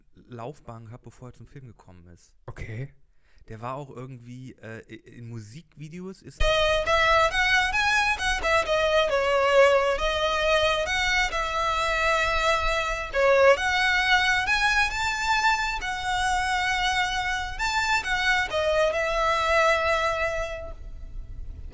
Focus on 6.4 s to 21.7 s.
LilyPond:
\new Staff \with { instrumentName = "violin" } { \time 4/4 \tempo 4 = 134 dis''4 e''4 fis''4 gis''4 | fis''8 e''8 dis''4 cis''2 | dis''2 fis''4 e''4~ | e''2. cis''4 |
fis''2 gis''4 a''4~ | a''4 fis''2.~ | fis''4 a''4 fis''4 dis''4 | e''1 | }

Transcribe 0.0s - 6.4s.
Laufbahn gehabt, bevor er zum Film gekommen ist. Okay. Der war auch irgendwie, äh, in Musikvideos ist